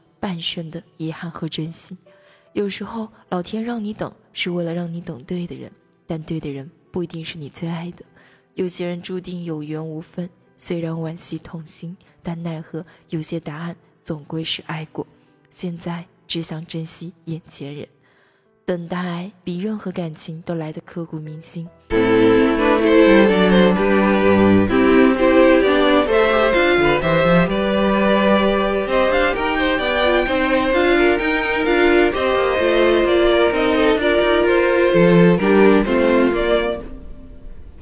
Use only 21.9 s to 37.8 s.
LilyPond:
<<
  \new Staff \with { instrumentName = "violin" } { \time 4/4 \tempo 4 = 129 a'4. b'8 c''4 d''8 c''8 | b'2 g'4 c''4 | d''4 e''4 f''4 e''4 | d''2. dis''8 f''8 |
g''2. f''4 | g''4 f''4 dis''2 | d''4 dis''4 d''4 c''4~ | c''4 ais'4 c''4 d''4 | }
  \new Staff \with { instrumentName = "violin" } { \time 4/4 e'2 a'2 | g'2 e'4 g'4~ | g'4 c''4. b'8 c''4 | b'2. c''4 |
ais'8 c''8 d''4 c''4. ais'8~ | ais'2 c''2~ | c''8 ais'4 a'8 ais'2 | a'4 g'4 f'2 | }
  \new Staff \with { instrumentName = "viola" } { \time 4/4 c'4. d'8 e'4 d'4~ | d'2 c'4 e'4 | d'4 a'8 g'8 f'4 g'4~ | g'1~ |
g'4. f'8 dis'4 f'4 | dis'4 f'4 g'4 f'4~ | f'4 dis'4 f'2~ | f'4 d'4 c'4 ais4 | }
  \new Staff \with { instrumentName = "cello" } { \time 4/4 a,4 a4. g8 fis4 | g4 g,4 c'2 | b4 a4 d'8 d8 e8 f8 | g2. c'8 d'8 |
dis'4 b4 c'4 d'4 | dis'4 d'4 c'8 ais8 a4 | ais4 c'4 d'8 dis'8 f'4 | f4 g4 a4 ais4 | }
>>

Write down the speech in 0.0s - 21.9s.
半生的遗憾和珍惜，有时候老天让你等，是为了让你等对的人，但对的人不一定是你最爱的。有些人注定有缘无分，虽然惋惜痛心，但奈何有些答案总归是爱过。现在只想珍惜眼前人，等待比任何感情都来得刻骨铭心，